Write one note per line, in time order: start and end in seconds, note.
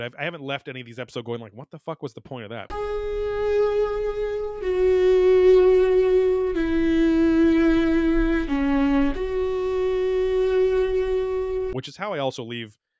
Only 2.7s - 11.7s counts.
2.70 4.61 G#4
4.61 6.54 F#4
6.54 8.47 E4
8.47 9.12 C#4
9.15 11.73 F#4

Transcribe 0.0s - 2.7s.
I've, I haven't left any of these episodes going like, what the fuck was the point of that?